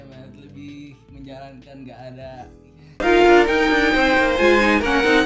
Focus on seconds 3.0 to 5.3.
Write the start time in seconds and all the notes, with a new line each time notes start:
3.00 D#4 F4 A#4 F5
3.27 D4
3.45 D#4 G5
3.70 D4
3.92 C4 C5
4.17 A#3
4.36 G#3 F4 G#5
4.59 D#4
4.79 A#3 C#4 A#4 F#5
5.04 C4 D#4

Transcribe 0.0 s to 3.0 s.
mat lebih menjalankan nggak ada ya,